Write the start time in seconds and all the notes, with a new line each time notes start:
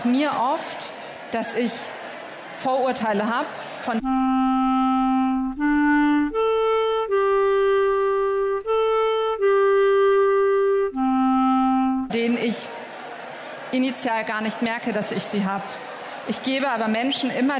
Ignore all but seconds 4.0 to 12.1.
4.00 C4
5.56 D4
6.31 A4
7.08 G4
8.64 A4
9.38 G4
10.92 C4